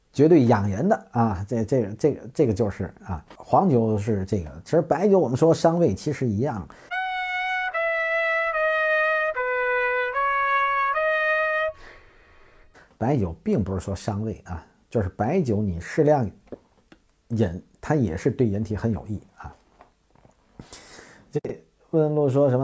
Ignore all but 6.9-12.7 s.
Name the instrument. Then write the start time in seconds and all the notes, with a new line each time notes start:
trumpet
6.90 F#5
7.73 E5
8.53 D#5
9.35 B4
10.13 C#5
10.93 D#5